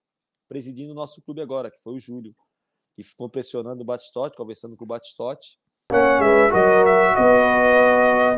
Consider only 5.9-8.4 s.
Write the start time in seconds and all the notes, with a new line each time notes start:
5.90 A#3 C#4 C#5 F#5
6.19 G#3 B4 E5
6.49 F#3 F#4 A#4 D#5
6.85 E5
7.15 B3 B4 D#5